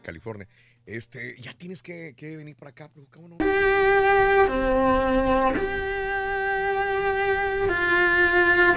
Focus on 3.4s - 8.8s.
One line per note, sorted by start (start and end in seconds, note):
3.40 4.47 G4
4.48 5.55 C4
5.56 7.69 G4
7.69 8.76 F4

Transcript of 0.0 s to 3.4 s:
California. Este, ya tienes que, que venir para acá, pero ¿cómo no?